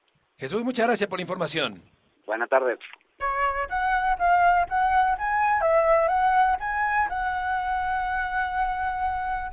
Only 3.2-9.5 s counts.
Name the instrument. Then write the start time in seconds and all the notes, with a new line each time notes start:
flute
3.20 C#5
3.69 F#5
4.18 F5
4.68 F#5
5.18 G#5
5.61 E5
6.08 F#5
6.60 G#5
7.09 F#5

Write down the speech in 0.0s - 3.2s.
Jesús, muchas gracias por la información. Buenas tardes.